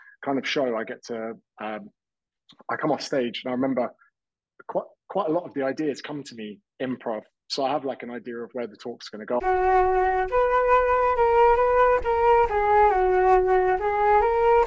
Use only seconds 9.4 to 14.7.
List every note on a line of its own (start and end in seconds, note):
9.41 10.29 F#4
10.30 11.16 B4
11.16 11.56 A#4
11.56 12.00 B4
12.04 12.47 A#4
12.49 12.90 G#4
12.90 13.78 F#4
13.79 14.21 G#4
14.21 14.65 A#4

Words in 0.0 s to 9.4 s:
kind of show, I get to, um, I come off stage and I remember quite, quite a lot of the ideas come to me improv. So I have like an idea of where the talk's going to go.